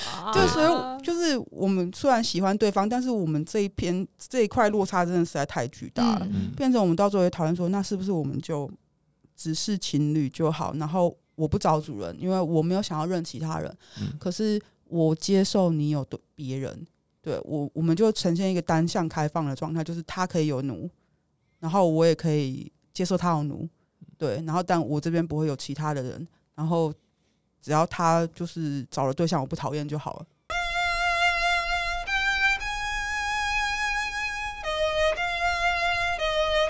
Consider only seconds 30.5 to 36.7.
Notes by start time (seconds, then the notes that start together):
30.50 F5
32.06 G5
32.60 G#5
34.63 D#5
35.16 F5
36.18 D#5